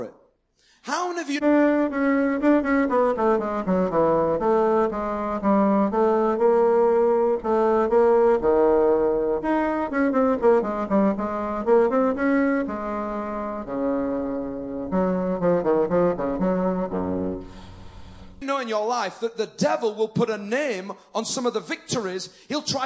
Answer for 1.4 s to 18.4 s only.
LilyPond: \new Staff \with { instrumentName = "bassoon" } { \time 4/4 \tempo 4 = 120 d'4 cis'4 d'8 cis'8 b8 a8 | gis8 fis8 e4 a4 gis4 | g4 a4 ais2 | a4 ais4 dis2 |
dis'4 cis'8 c'8 ais8 gis8 g8 gis8~ | gis8 ais8 c'8 cis'4 gis4.~ | gis8 cis2~ cis8 fis4 | f8 dis8 f8 cis8 fis4 fis,4 | }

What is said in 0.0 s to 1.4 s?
it. How many of you